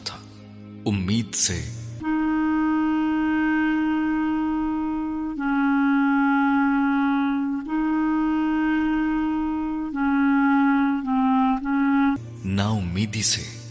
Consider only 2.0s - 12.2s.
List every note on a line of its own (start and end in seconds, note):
2.00 5.36 D#4
5.36 7.62 C#4
7.65 9.91 D#4
9.92 11.03 C#4
11.03 11.59 C4
11.61 12.16 C#4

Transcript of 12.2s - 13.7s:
نا امیدی سے،